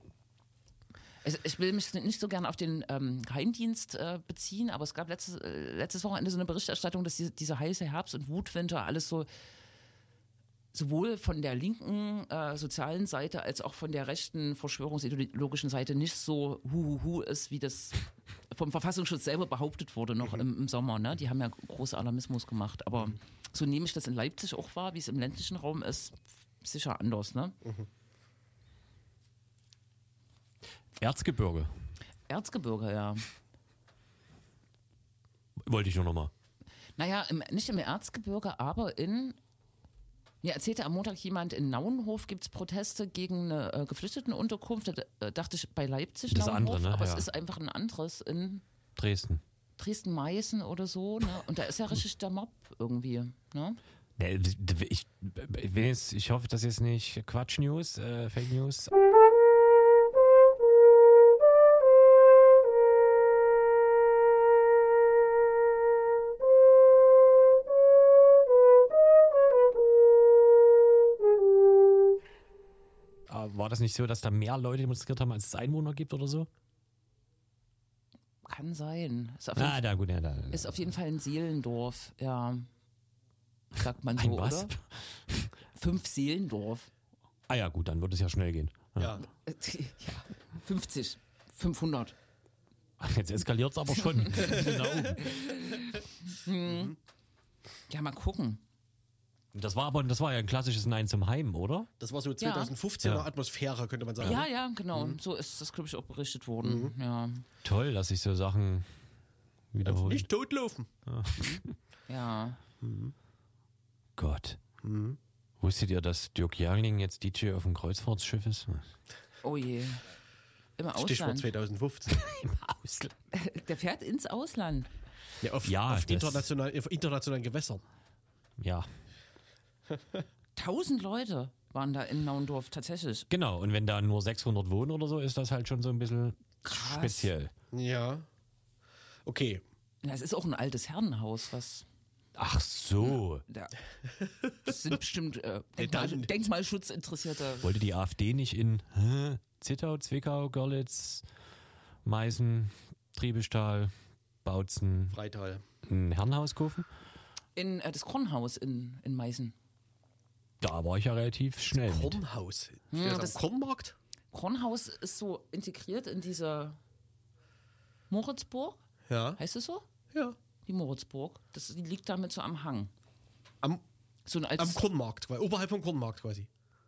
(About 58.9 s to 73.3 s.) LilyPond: \new Staff \with { instrumentName = "horn" } { \time 4/4 \tempo 4 = 144 g'8 a'8 ais'2 c''4 | ais'2 d''4 c''4~ | c''4 ais'2.~ | ais'1~ |
ais'2 c''2~ | c''4 cis''2 b'4 | dis''4 cis''8 b'8 ais'2~ | ais'4. gis'8 g'2 | }